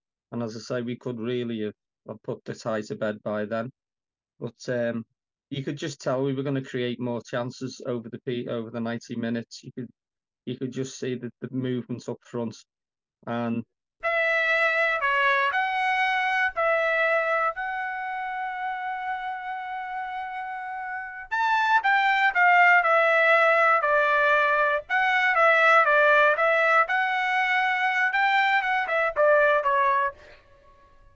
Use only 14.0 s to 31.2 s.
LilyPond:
\new Staff \with { instrumentName = "trumpet" } { \time 4/4 \tempo 4 = 119 e''2 cis''4 fis''4~ | fis''4 e''2 fis''4~ | fis''1~ | fis''2~ fis''8 a''4 g''8~ |
g''8 f''4 e''2 d''8~ | d''4. fis''4 e''4 d''8~ | d''8 e''4 fis''2~ fis''8 | g''4 fis''8 e''8 d''4 cis''4 | }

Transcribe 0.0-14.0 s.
and as I say, we could really have, have put the tie to bed by then. But um, you could just tell we were going to create more chances over the over the ninety minutes. You could you could just see the, the movement up front, and